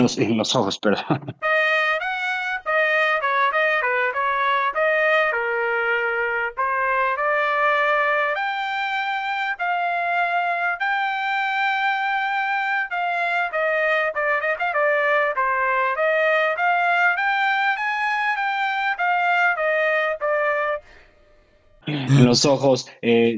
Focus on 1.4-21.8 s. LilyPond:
\new Staff \with { instrumentName = "trumpet" } { \time 4/4 \tempo 4 = 99 dis''4 fis''4 dis''4 cis''8 dis''8 | b'8 cis''4 dis''4 ais'4.~ | ais'8 c''4 d''2 g''8~ | g''4. f''2 g''8~ |
g''2. f''4 | dis''4 d''8 dis''16 f''16 d''4 c''4 | dis''4 f''4 g''4 gis''4 | g''4 f''4 dis''4 d''4 | }